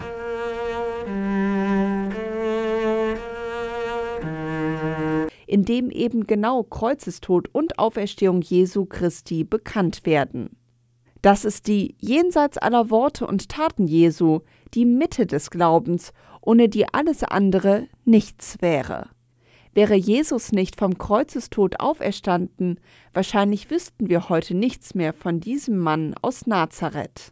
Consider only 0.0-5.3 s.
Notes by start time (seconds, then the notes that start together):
0.00 A#3
1.05 G3
2.12 A3
3.16 A#3
4.22 D#3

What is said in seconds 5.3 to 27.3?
in dem eben genau Kreuzestod und Auferstehung Jesu Christi bekannt werden. Das ist die jenseits aller Worte und Taten Jesu, die Mitte des Glaubens, ohne die alles andere nichts wäre. Wäre Jesus nicht vom Kreuzestod auferstanden, wahrscheinlich wüssten wir heute nichts mehr von diesem Mann aus Nazareth.